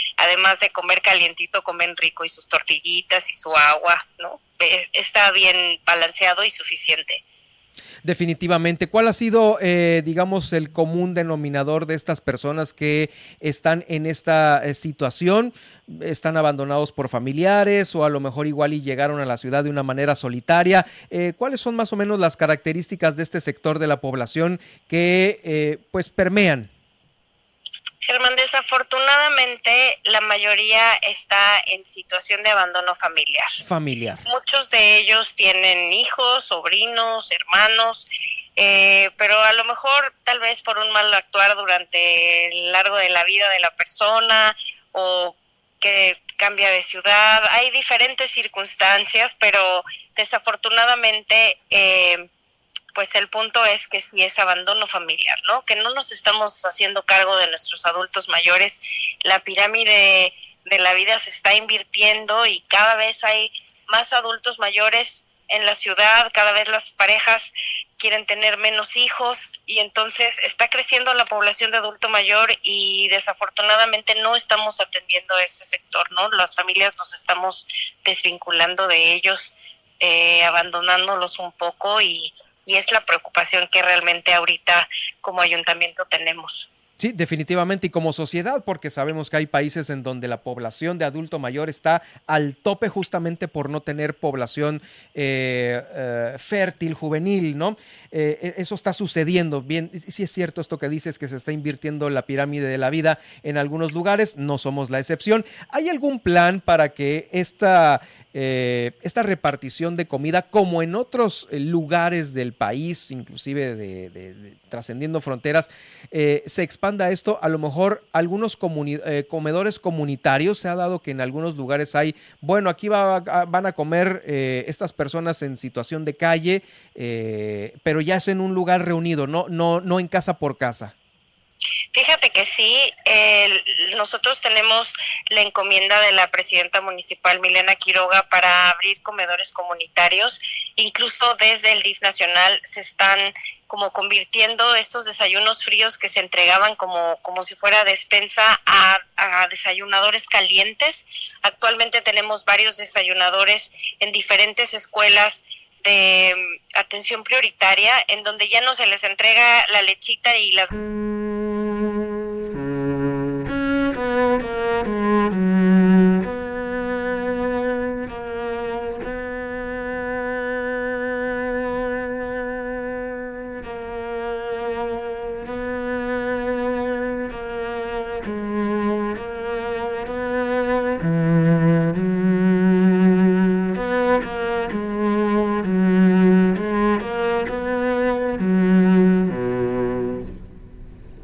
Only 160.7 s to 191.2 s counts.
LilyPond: \new Staff \with { instrumentName = "cello" } { \time 4/4 \tempo 4 = 65 gis2 cis4 cis'8 b8 | ais8 gis8 fis4 b2 | ais4 b2.~ | b2 ais2 |
b2 ais4 gis4 | ais4 b4 e4 fis4~ | fis4 b8 ais8 gis4 fis4 | gis8 ais8 b4 fis4 b,4 | }